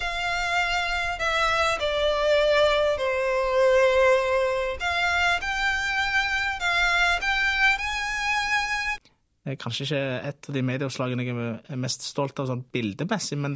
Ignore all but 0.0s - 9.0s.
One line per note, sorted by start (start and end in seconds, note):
0.00 1.18 F5
1.18 1.78 E5
1.79 2.97 D5
2.97 4.77 C5
4.80 5.40 F5
5.41 6.59 G5
6.59 7.19 F5
7.21 7.78 G5
7.78 8.98 G#5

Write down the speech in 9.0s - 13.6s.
eh, Kanskje ikke et av de medieoppslagene jeg er mest stolt av sånn bildemessig, men